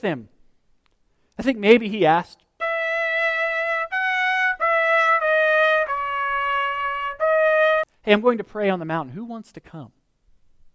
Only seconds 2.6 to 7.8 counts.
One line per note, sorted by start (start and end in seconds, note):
2.60 3.89 E5
3.90 4.56 F#5
4.59 5.20 E5
5.20 5.85 D#5
5.87 7.17 C#5
7.19 7.84 D#5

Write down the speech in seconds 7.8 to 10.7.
Hey, I'm going to pray on the mountain. Who wants to come?